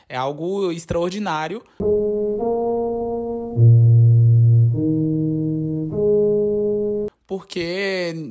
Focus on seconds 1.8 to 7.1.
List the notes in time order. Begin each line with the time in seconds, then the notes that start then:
1.80 G#3
2.38 A#3
3.55 A#2
4.73 D#3
5.91 G#3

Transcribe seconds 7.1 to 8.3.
porque